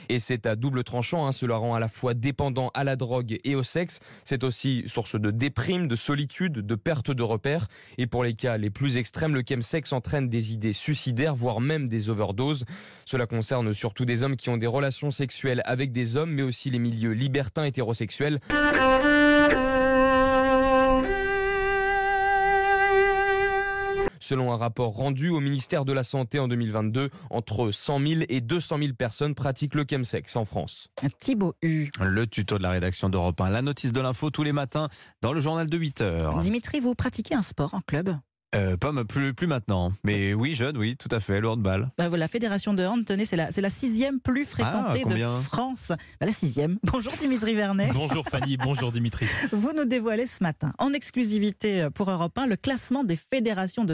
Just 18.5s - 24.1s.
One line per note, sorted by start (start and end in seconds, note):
18.50 18.75 D4
18.77 19.00 C4
19.00 19.51 D4
19.53 21.03 C4
21.03 24.06 G4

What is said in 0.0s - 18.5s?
Et c'est à double tranchant, hein, cela rend à la fois dépendant à la drogue et au sexe. C'est aussi source de déprime, de solitude, de perte de repères. Et pour les cas les plus extrêmes, le chemsex entraîne des idées suicidaires, voire même des overdoses. Cela concerne surtout des hommes qui ont des relations sexuelles avec des hommes, mais aussi les milieux libertins hétérosexuels.